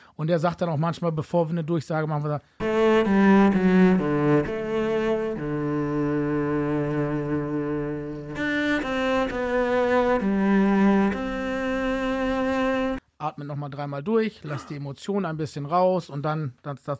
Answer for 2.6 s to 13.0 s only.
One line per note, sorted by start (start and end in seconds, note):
2.60 3.05 A3
3.05 3.51 G3
3.54 3.98 F#3
3.98 4.45 D3
4.46 5.36 A3
5.36 8.36 D3
8.36 8.82 D4
8.82 9.28 C4
9.30 10.20 B3
10.20 11.12 G3
11.13 12.98 C4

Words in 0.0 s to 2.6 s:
Und er sagt dann auch manchmal, bevor wir eine Durchsage machen, wir